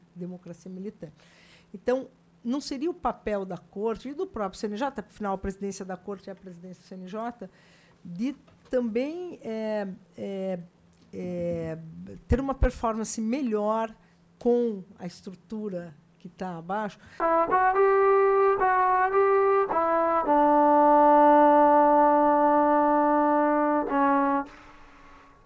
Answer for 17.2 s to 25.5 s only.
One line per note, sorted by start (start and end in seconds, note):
17.20 17.48 E4
17.50 17.74 F#4
17.74 18.58 G4
18.59 19.12 F#4
19.12 19.67 G4
19.72 20.25 E4
20.25 23.86 D4
23.89 24.45 C#4